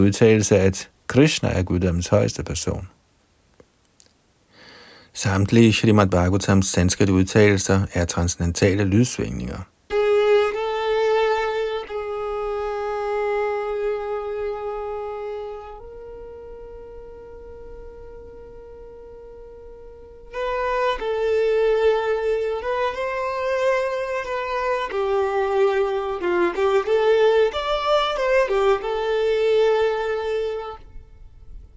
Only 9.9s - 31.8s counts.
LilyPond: \new Staff \with { instrumentName = "violin" } { \time 4/4 \tempo 4 = 92 gis'4 a'2 gis'4~ | gis'1~ | gis'4 ais'2.~ | ais'1 |
b'4 a'2~ a'8 b'8 | c''2 b'4 g'4~ | g'4 f'8 g'8 a'4 d''4 | c''8 g'8 a'2. | }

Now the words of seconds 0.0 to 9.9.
udtalelse, at Krishna er guddommens højeste person. Samtlige Srimad Bhagavatams sanskrit udtalelser er transcendentale lydsvingninger.